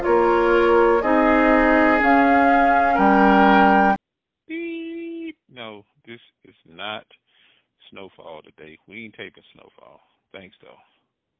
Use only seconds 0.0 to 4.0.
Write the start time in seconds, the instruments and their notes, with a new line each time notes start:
0.00 clarinet F4, oboe A#4, flute C#5
0.06 bassoon A#3
1.01 bassoon C4, clarinet D#4, oboe G#4, flute D#5
1.99 clarinet C#4, bassoon C#4, flute F5
2.94 bassoon G3, oboe A#4, flute G5